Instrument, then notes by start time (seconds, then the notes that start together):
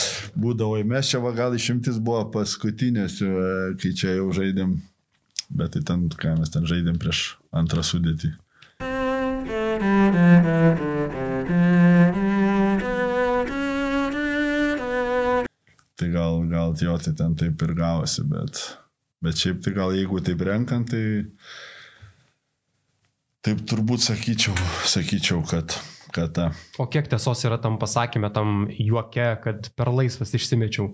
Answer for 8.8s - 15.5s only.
cello
8.80 C4
9.47 A3
9.80 G3
10.13 F3
10.44 E3
10.78 D3
11.12 C3
11.48 F3
12.13 G3
12.80 B3
13.48 C#4
14.12 D4
14.78 B3